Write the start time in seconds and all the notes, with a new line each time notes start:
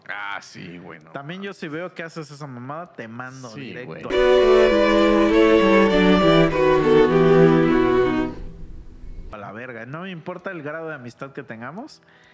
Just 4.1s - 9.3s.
4.10 B3 F#4 B4 D5
4.41 A3
4.70 G#3 E4
5.28 A3 A4 C#5
5.61 G3
5.89 F#3 D4 D5
6.20 E3 E4 G4
6.51 D#3 F#4 B4
6.82 B3 A4
7.08 E3 G4
7.40 E4
7.70 B2 F#4
8.03 D#4